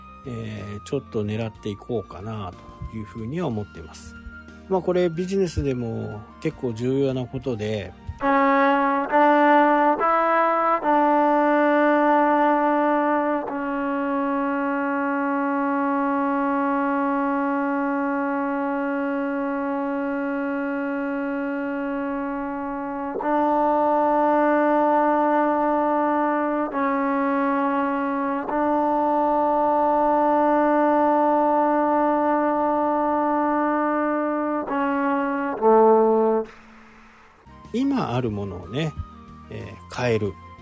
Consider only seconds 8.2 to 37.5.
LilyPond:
\new Staff \with { instrumentName = "trombone" } { \time 4/4 \tempo 4 = 68 cis'4 d'4 e'4 d'4~ | d'2 cis'2~ | cis'1~ | cis'1~ |
cis'4 d'2.~ | d'4 cis'2 d'4~ | d'1~ | d'2 cis'4 a4 | }